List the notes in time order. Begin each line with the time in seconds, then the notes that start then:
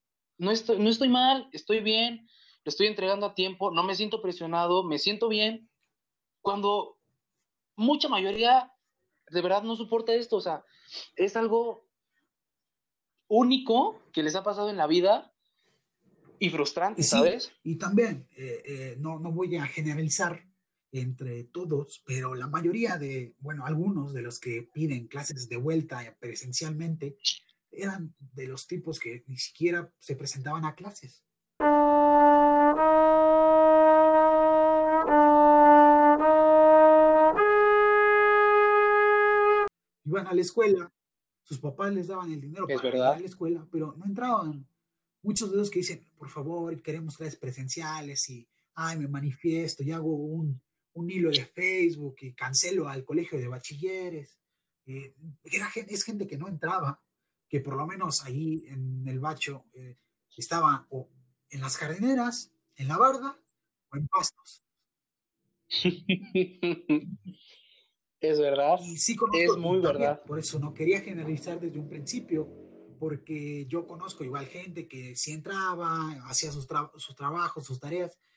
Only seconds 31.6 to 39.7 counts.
31.60 D4
32.75 D#4
35.07 D4
36.18 D#4
37.36 G#4